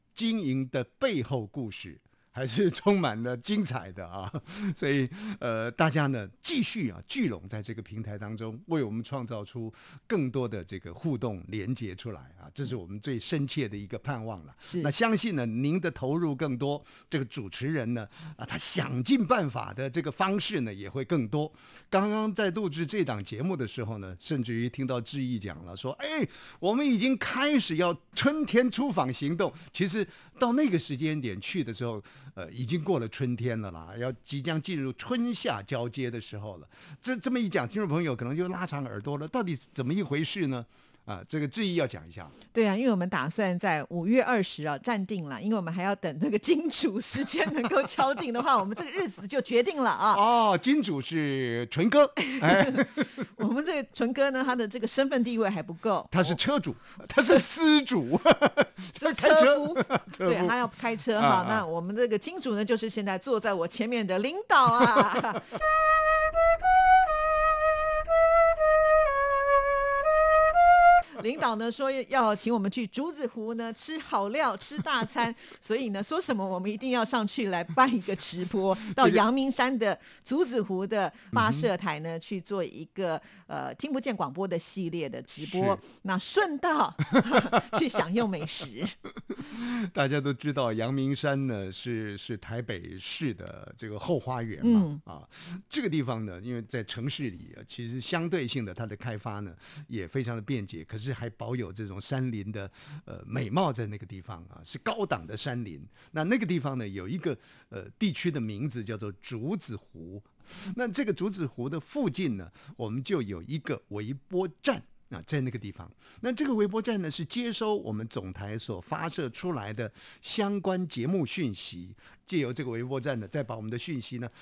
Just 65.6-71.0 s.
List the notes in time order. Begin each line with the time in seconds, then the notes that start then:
65.60 D#5
66.33 E5
66.61 F#5
67.06 D#5
68.07 E5
68.56 D#5
69.05 C#5
70.03 D#5
70.52 F5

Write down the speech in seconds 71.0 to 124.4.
领导呢说要请我们去竹子湖呢吃好料、吃大餐，所以呢说什么我们一定要上去来办一个直播， 到阳明山的竹子湖的发射台呢、去做一个呃听不见广播的系列的直播，那顺道去享用美食。大家都知道阳明山呢是是台北市的这个后花园嘛，啊，这个地方呢，因为在城市里啊，其实相对性的它的开发呢也非常的便捷，可是还保有这种山林的呃美貌在那个地方啊，是高档的山林。那那个地方呢有一个呃地区的名字叫做竹子湖，那这个竹子湖的附近呢，我们就有一个微波站。啊，在那个地方，那这个微波站呢是接收我们总台所发射出来的相关节目讯息，借由这个微波站呢，再把我们的讯息呢